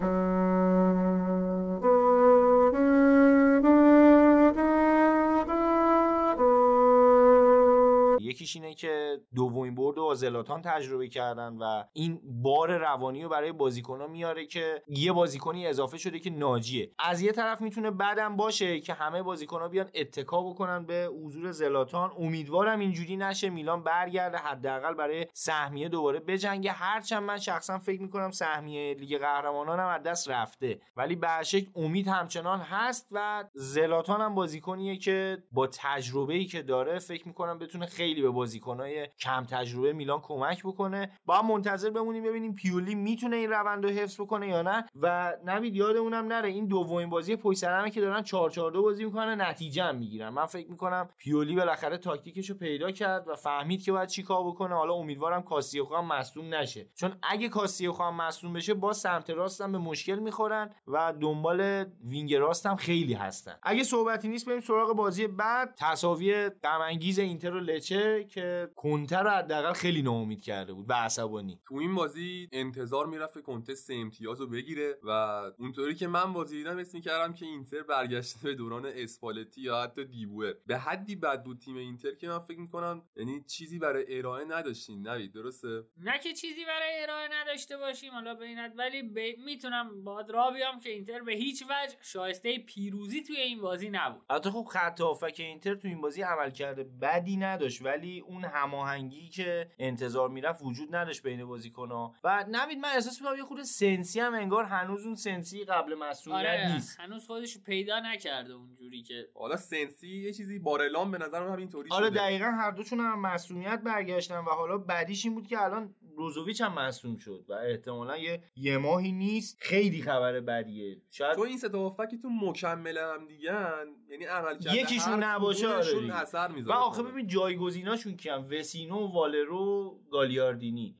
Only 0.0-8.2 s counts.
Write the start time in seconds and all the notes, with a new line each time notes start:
0.00 F#3
1.80 B3
2.71 C#4
3.62 D4
4.55 D#4
5.46 E4
6.36 B3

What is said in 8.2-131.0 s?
یکیش اینه که دومین برد رو آزلاتان تجربه کردن و این بار روانی رو برای بازیکنها میاره که یه بازیکنی اضافه شده که ناجیه. از یه طرف می‌تونه بعدم باشه که همه بازیکن‌ها بیان اتکا بکنن به حضور زلاتان امیدوارم اینجوری نشه. میلان برگرده حداقل برای سهمیه دوباره بجنگه. هرچند من شخصا فکر می‌کنم سهمیه لیگ قهرمانان هم از دست رفته. ولی به امید همچنان هست و زلاتان هم بازیکنیه که با تجربه ای که داره فکر می‌کنم بتونه خیلی به بازیکنهای کم تجربه میلان کمک بکنه. با منتظر بمونیم ببینیم پیولی می‌تونه این روند رو حفظ بکنه یا نه. و نوید یادمونم نره این دومین بازی پشت که دارن 4 4 2 بازی می‌کنن نتیجه هم می‌گیرن. من فکر می‌کنم پیولی بالاخره تاکتیکش رو پیدا کرد و فهمید که باید چیکار بکنه. حالا امیدوارم کاستیخو هم مصدوم نشه. چون اگه کاستیخو هم مصدوم بشه با سمت راست هم به مشکل می‌خورن و دنبال وینگ راست هم خیلی هستن. اگه صحبتی نیست بریم سراغ بازی بعد. تساوی غم انگیز اینتر و لچه که کنته رو حداقل خیلی ناامید کرده بود. و عصبانی. تو این بازی انتظار می‌رفت کنته سه امتیاز رو بگیره و اونطوری که من بازی دیدم اسم کردم که اینتر برگشته به دوران اسپالتی یا حتی دیبوه. به حدی بد بود تیم اینتر که من فکر می‌کنم یعنی چیزی برای ارائه نداشتین. نوید درسته؟ نه که چیزی برای ارائه نداشته باشیم. حالا ببینید ولی ب... می‌تونم با را بیام که اینتر به هیچ وجه شایسته پیروزی توی این بازی نبود. البته خب خط که اینتر تو این بازی عمل کرده. بدی نداشت. ولی اون هماهنگی که انتظار می‌رفت وجود نداشت بین بازیکن‌ها. و نوید من احساس می‌کنم یه خورده سنسی هم انگار هنوز اون سنسی قبل مسئولیت آره، نیست. هنوز خودش پیدا نکرده اونجوری که حالا سنسی یه چیزی بارلان به نظر من همینطوری آره دقیقا هر دوشون هم مسئولیت برگشتن و حالا بعدیش این بود که الان روزوویچ هم مصدوم شد و احتمالا یه یه ماهی نیست. خیلی خبر بدیه. شاید تو این سه تا تو مکمل هم دیگن یعنی عمل کرده یکیشون نباشه آره اثر می‌ذاره و آخه ببین جایگزیناشون کیم وسینو والرو گالیاردینی.